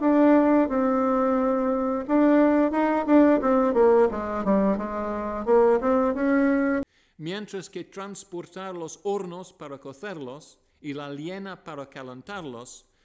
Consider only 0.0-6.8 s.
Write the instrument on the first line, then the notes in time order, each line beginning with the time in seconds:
bassoon
0.00 D4
0.68 C4
2.07 D4
2.71 D#4
3.06 D4
3.41 C4
3.73 A#3
4.11 G#3
4.44 G3
4.77 G#3
5.45 A#3
5.80 C4
6.14 C#4